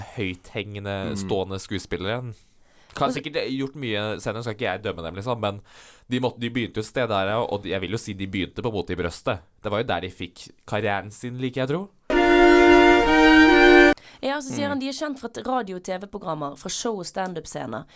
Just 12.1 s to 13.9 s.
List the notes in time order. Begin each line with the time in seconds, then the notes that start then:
12.10 D4 F4 A#4 F5
13.06 D#4 G5
13.46 D4 F4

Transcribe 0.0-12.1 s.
høythengende, stående skuespillere. Kan sikkert gjort mye senere, skal ikke jeg dømme dem, liksom, men de, måtte, de begynte jo et sted der, og jeg vil jo si de begynte på en måte i brøstet. Det var jo der de fikk karrieren sin, liker jeg tro.